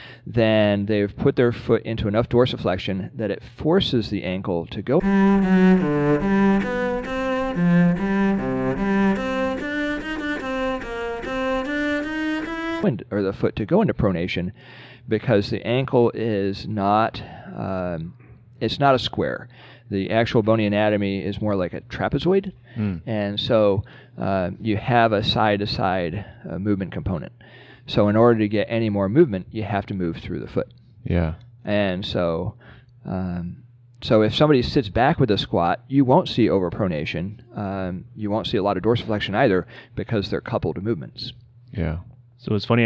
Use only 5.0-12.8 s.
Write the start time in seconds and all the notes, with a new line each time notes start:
5.02 G3
5.42 F#3
5.80 D3
6.20 G3
6.63 B3
7.05 C4
7.55 F3
7.98 G3
8.37 C3
8.77 G3
9.16 C4
9.60 D4
10.01 D#4
10.19 D4
10.40 C4
10.82 A#3
11.25 C4
11.65 D4
12.03 D#4
12.45 E4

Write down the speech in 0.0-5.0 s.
then they've put their foot into enough dorsiflexion that it forces the ankle to go